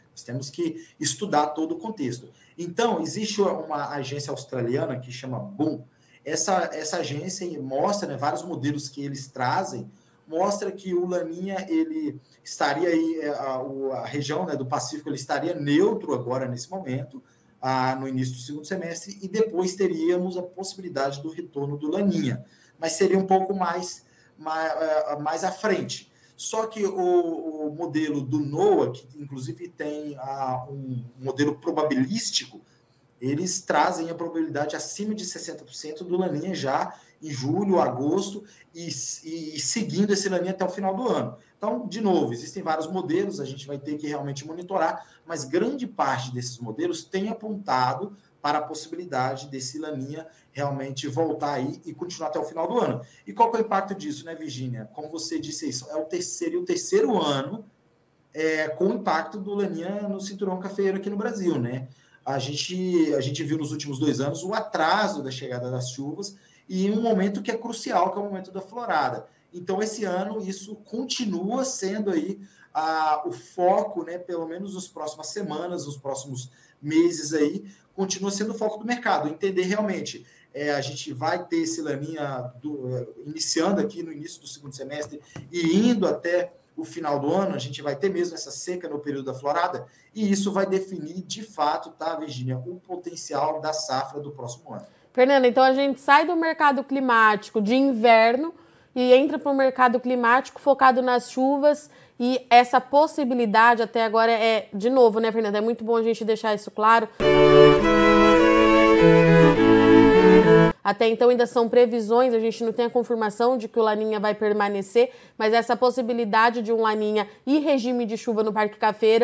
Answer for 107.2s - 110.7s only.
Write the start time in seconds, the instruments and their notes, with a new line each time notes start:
107.20 cello D3, viola F#4, violin A4 D5
107.78 cello G#3, viola E4, violin B4 E5
108.36 cello A3, violin C#5
108.66 violin A4
108.98 cello E3, violin B4
109.26 violin G#4
109.40 viola D4
109.53 cello A2, viola C#4, violin E4 A4
110.13 cello F#3, viola A3, violin D#4
110.44 cello E3, violin E4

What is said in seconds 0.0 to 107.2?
Nós temos que estudar todo o contexto. Então, existe uma agência australiana que chama Boom. Essa, essa agência mostra né, vários modelos que eles trazem, mostra que o Laninha ele estaria aí, é, a, a região né, do Pacífico ele estaria neutro agora nesse momento, a, no início do segundo semestre, e depois teríamos a possibilidade do retorno do Laninha mas seria um pouco mais, mais, é, mais à frente. Só que o, o, modelo do NOAA, que inclusive tem a, um modelo probabilístico, eles trazem a probabilidade acima de 60% do laninha já em julho, agosto e, e, seguindo esse laninha até o final do ano. Então, de novo, existem vários modelos, a gente vai ter que realmente monitorar, mas grande parte desses modelos tem apontado para a possibilidade desse Laninha realmente voltar aí e continuar até o final do ano. E qual é o impacto disso, né, Virginia? Como você disse isso, é o terceiro, o terceiro ano é, com o impacto do Laninha no cinturão cafeiro aqui no Brasil, né? A gente, a gente viu nos últimos dois anos o atraso da chegada das chuvas e um momento que é crucial, que é o momento da florada. Então, esse ano, isso continua sendo aí a, o foco, né, pelo menos nas próximas semanas, nos próximos meses aí, continua sendo o foco do mercado. Entender realmente, é, a gente vai ter esse laninha do, é, iniciando aqui no início do segundo semestre e indo até o final do ano, a gente vai ter mesmo essa seca no período da florada, e isso vai definir de fato, tá, Virginia, o potencial da safra do próximo ano. Fernanda, então a gente sai do mercado climático de inverno e entra para o mercado climático focado nas chuvas e essa possibilidade até agora é, de novo, né, Fernanda? É muito bom a gente deixar isso claro.